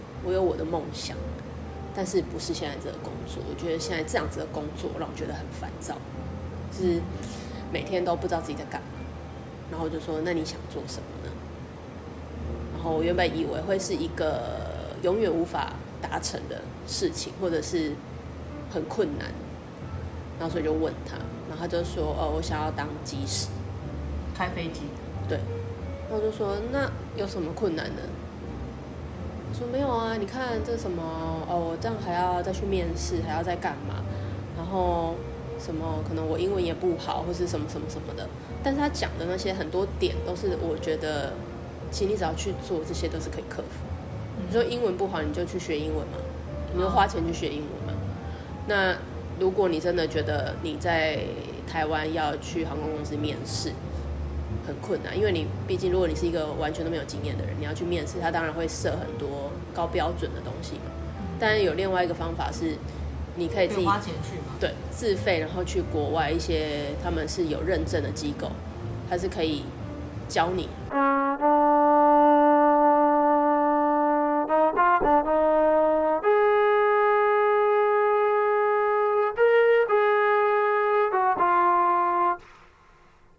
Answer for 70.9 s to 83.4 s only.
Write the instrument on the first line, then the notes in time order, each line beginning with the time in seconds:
trombone
70.90 C#4
71.39 D4
74.48 D#4
74.76 F4
75.03 D4
75.25 D#4
76.22 G#4
79.36 A#4
79.88 G#4
81.11 F#4
81.38 F4